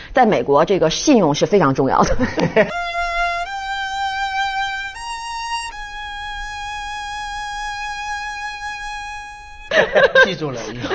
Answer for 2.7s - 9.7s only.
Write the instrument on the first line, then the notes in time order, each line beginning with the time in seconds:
violin
2.70 F5
3.45 G5
4.94 A#5
5.71 G#5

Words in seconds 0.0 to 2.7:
在美国，这个信用是非常重要的。